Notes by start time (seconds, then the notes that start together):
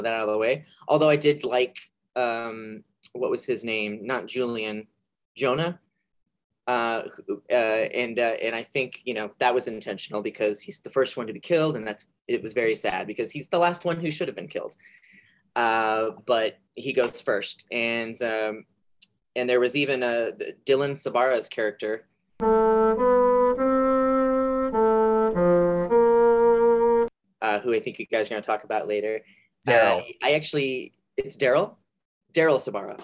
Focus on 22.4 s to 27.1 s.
22.40 A3
22.96 B3
23.56 C4
24.71 A3
25.34 F3
25.88 A#3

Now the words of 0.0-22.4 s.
of that out of the way. Although I did like, um, what was his name? Not Julian, Jonah uh, uh, and uh, and I think you know that was intentional because he's the first one to be killed, and that's it was very sad because he's the last one who should have been killed. Uh, but he goes first, and um, and there was even a Dylan Sabara's character,